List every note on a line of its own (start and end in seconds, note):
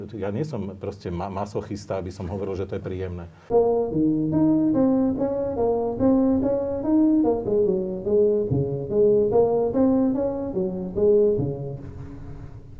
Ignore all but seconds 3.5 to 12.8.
3.50 3.91 A#3
3.91 4.31 D#3
4.31 4.73 D#4
4.73 5.15 C4
5.18 5.56 C#4
5.56 5.98 A#3
5.99 6.41 C4
6.42 6.83 C#4
6.83 7.24 D#4
7.24 7.44 A#3
7.46 7.65 G#3
7.65 8.05 F#3
8.05 8.46 G#3
8.50 8.89 C#3
8.89 9.31 G#3
9.31 9.73 A#3
9.73 10.14 C4
10.14 10.53 C#4
10.53 10.95 F#3
10.95 11.37 G#3
11.38 11.79 C#3